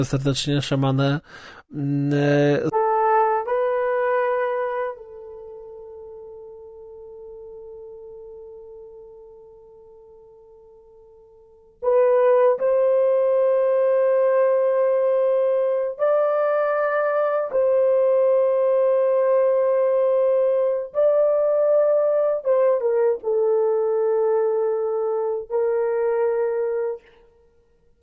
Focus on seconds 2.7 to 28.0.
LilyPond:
\new Staff \with { instrumentName = "horn" } { \time 4/4 \tempo 4 = 79 a'4 b'2 a'4~ | a'1~ | a'1 | b'4 c''2.~ |
c''4. d''2 c''8~ | c''1 | d''2 c''8 ais'8 a'4~ | a'2 ais'2 | }